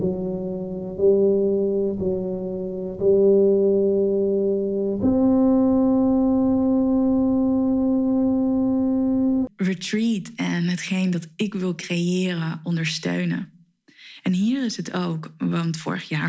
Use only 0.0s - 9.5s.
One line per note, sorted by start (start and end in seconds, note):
0.00 0.97 F#3
0.97 1.97 G3
1.99 2.99 F#3
2.99 4.99 G3
5.01 9.47 C4